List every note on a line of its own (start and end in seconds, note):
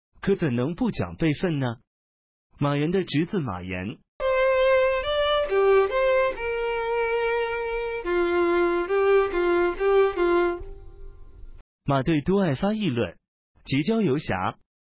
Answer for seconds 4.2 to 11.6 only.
4.20 5.03 C5
5.03 5.46 D5
5.49 5.90 G4
5.90 6.32 C5
6.36 8.04 A#4
8.04 8.88 F4
8.88 9.30 G4
9.32 9.74 F4
9.78 10.16 G4
10.16 10.58 F4